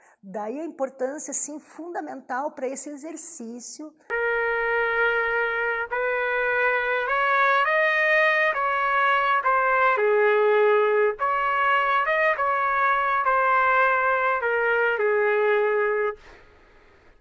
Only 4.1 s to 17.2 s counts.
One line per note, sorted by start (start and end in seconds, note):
4.10 5.86 A#4
5.90 7.07 B4
7.07 7.65 C#5
7.65 8.53 D#5
8.54 9.42 C#5
9.43 9.97 C5
9.97 11.15 G#4
11.19 12.05 C#5
12.05 12.35 D#5
12.36 13.24 C#5
13.24 14.41 C5
14.41 14.98 A#4
14.98 16.16 G#4